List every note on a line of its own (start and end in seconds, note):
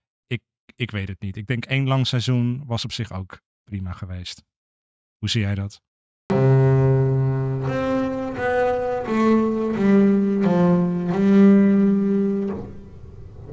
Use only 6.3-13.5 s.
6.30 7.67 C3
7.67 8.36 C4
8.37 9.06 B3
9.06 9.75 A3
9.75 10.44 G3
10.44 11.12 F3
11.12 12.50 G3